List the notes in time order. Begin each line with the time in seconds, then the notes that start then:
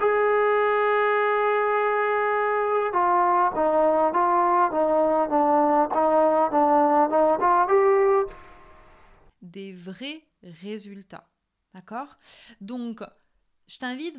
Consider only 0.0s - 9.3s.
0.00 G#4
2.92 F4
3.55 D#4
4.13 F4
4.71 D#4
5.29 D4
5.94 D#4
6.50 D4
7.09 D#4
7.40 F4
7.68 G4